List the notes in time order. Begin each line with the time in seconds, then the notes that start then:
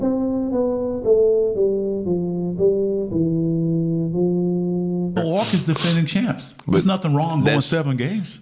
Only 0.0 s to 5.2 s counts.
0.00 C4
0.51 B3
1.04 A3
1.55 G3
2.05 F3
2.58 G3
3.11 E3
4.12 F3